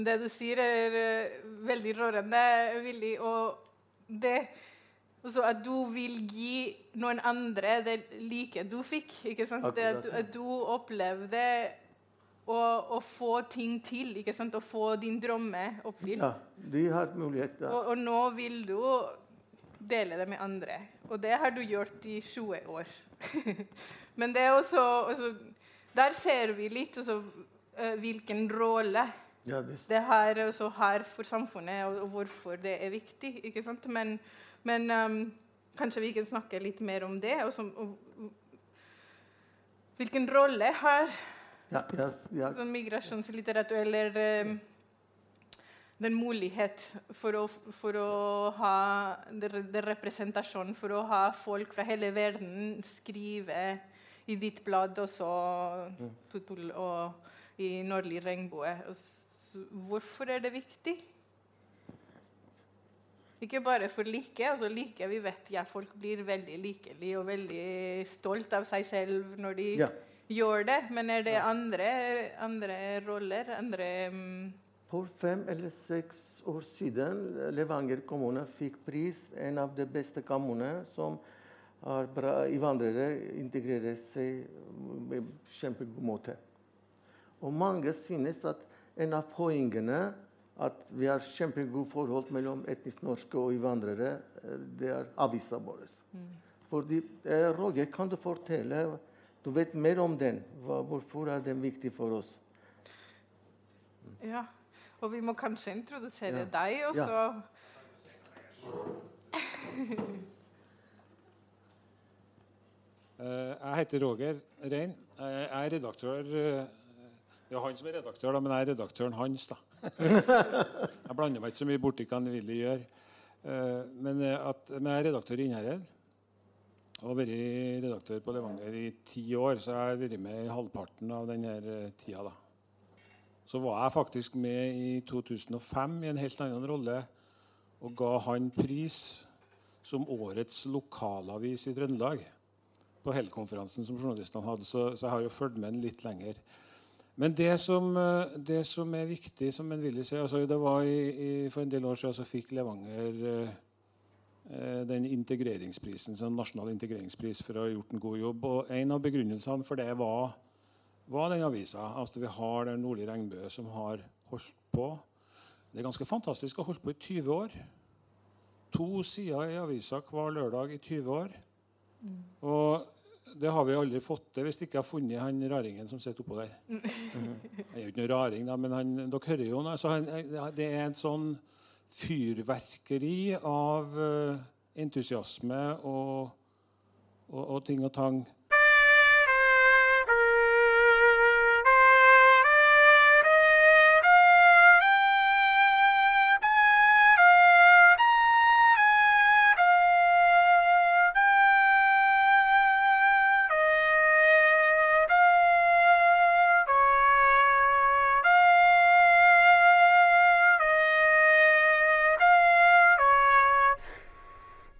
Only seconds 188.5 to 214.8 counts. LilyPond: \new Staff \with { instrumentName = "trumpet" } { \time 4/4 \tempo 4 = 76 d''4 c''4 ais'2 | c''4 d''4 dis''4 f''4 | g''2 gis''4 f''4 | ais''4 gis''4 f''2 |
g''2. dis''4~ | dis''4 f''2 cis''4~ | cis''4 f''2. | dis''2 f''4 cis''4 | }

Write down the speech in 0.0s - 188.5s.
det du sier, er eh, veldig rørende, Willy. Og det også at du vil gi noen andre det like du fikk. ikke sant? Det at, du, Akkurat, at du opplevde å, å få ting til. ikke sant? Å få din drømme oppfylt. Ja, de har mulighet. Ja. Og, og nå vil du dele det med andre. Og det har du gjort i 20 år. Men det er også, også Der ser vi litt også, eh, hvilken rolle Ja, det, det her har for samfunnet, og, og hvorfor det er viktig. ikke sant? Men, men um, kanskje vi kan snakke litt mer om det. Og som, og, hvilken rolle har ja, ja, ja, sånn migrasjonslitteratur eller um, den mulighet for å, for å ha det, det representasjon, for å ha folk fra hele verden skrive i ditt blad også, Tutul, og i Nordlig regnbue. Hvorfor er det viktig? Ikke bare for like. altså like, Vi vet ja, folk blir veldig likelige og veldig stolt av seg selv når de Ja. Gjør det. Men er det andre, andre roller? Andre mm, For fem eller seks år siden Levanger kommune fikk pris, en av de beste kommunene som har bra innvandrere integrerer seg med kjempegod måte. Og mange synes at en av poengene at vi har kjempegode forhold mellom etnisk norske og innvandrere, eh, det er avisa vår. Fordi, eh, Roger, kan du fortelle Du vet mer om den. Hva, hvorfor er den viktig for oss? Ja. Og vi må kanskje introdusere Ja. deg, og Ja. så Eh, Jeg heter Roger Rein. Jeg er redaktør eh, Det er han som er redaktør, da, men jeg er redaktøren hans. da. Jeg blander meg ikke så mye borti hva han Willy gjør. Eh, Men, at, men jeg er redaktør i Innherred. Og vært redaktør på Levanger i ti år, så jeg har vært med i halvparten av denne tida. da. Så var jeg faktisk med i 2005 i en helt annen rolle og ga han pris som årets lokalavis i Trøndelag på Hell-konferansen som journalistene hadde, så, så jeg har jo fulgt med den litt lenger. Men det som, eh, det som er viktig, som en vil si altså det var i, i, For en del år siden så fikk Levanger eh, eh, den integreringsprisen, sånn nasjonal integreringspris for å ha gjort en god jobb. Og En av begrunnelsene for det var, var den avisa. Altså vi har den nordlige regnbue som har holdt på. Det er ganske fantastisk å ha holdt på i 20 år. To sider i avisa hver lørdag i 20 år. Og det har vi aldri fått til hvis ikke har funnet han raringen som sitter oppå der. Han er jo ikke noen raring, da, men han, dere hører jo han, han, Det er en sånn fyrverkeri av eh, entusiasme og, og, og ting og tang